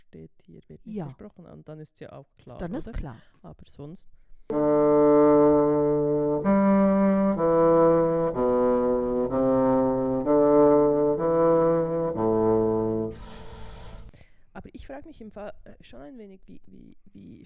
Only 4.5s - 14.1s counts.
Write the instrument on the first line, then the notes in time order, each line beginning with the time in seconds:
bassoon
4.50 D3
6.44 G3
7.35 E3
8.33 B2
9.29 C3
10.24 D3
11.16 E3
12.14 A2